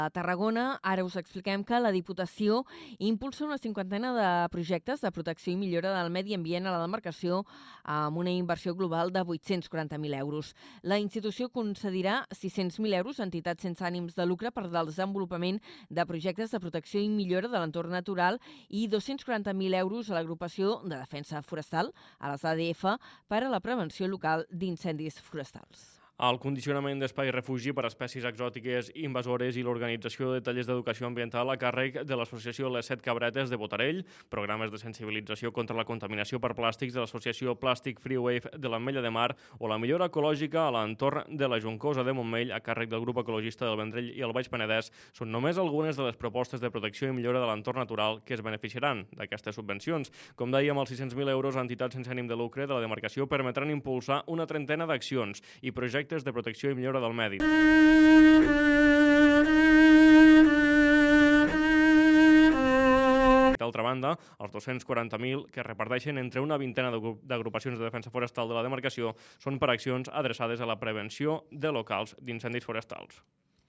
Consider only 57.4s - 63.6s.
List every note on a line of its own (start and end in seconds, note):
57.40 58.42 D#4
58.45 59.45 D4
59.45 60.45 D#4
60.45 61.46 D4
61.50 62.52 D#4
62.52 63.54 C4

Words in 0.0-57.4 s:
Tarragona. Ara us expliquem que la Diputació impulsa una cinquantena de projectes de protecció i millora del medi ambient a la demarcació amb una inversió global de 840.000 euros. La institució concedirà 600.000 euros a entitats sense ànims de lucre per al desenvolupament de projectes de protecció i millora de l'entorn natural i 240.000 euros a l'agrupació de defensa forestal, a les ADF, per a la prevenció local d'incendis forestals forestals el condicionament d'espai refugi per a espècies exòtiques invasores i l'organització de tallers d'educació ambiental a càrrec de l'associació Les Set Cabretes de Botarell, programes de sensibilització contra la contaminació per plàstics de l'associació Plastic Free Wave de l'Ametlla de Mar o la millora ecològica a l'entorn de la Juncosa de Montmell a càrrec del grup ecologista del Vendrell i el Baix Penedès són només algunes de les propostes de protecció i millora de l'entorn natural que es beneficiaran d'aquestes subvencions. Com dèiem, els 600.000 euros a entitats sense ànim de lucre de la demarcació permetran impulsar una trentena d'accions i projectes projectes de protecció i millora del medi.